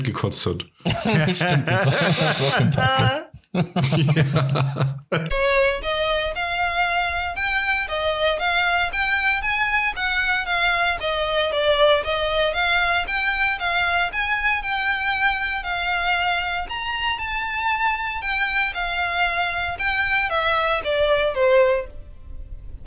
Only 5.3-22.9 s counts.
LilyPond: \new Staff \with { instrumentName = "violin" } { \time 4/4 \tempo 4 = 116 cis''4 dis''4 f''2 | g''4 dis''4 f''4 g''4 | gis''4 fis''4 f''4 dis''4 | d''4 dis''4 f''4 g''4 |
f''4 gis''4 g''2 | f''2 ais''4 a''4~ | a''4 g''4 f''2 | g''4 e''4 d''4 c''4 | }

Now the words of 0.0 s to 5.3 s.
gekotzt hat. Stimmt, das war, das war.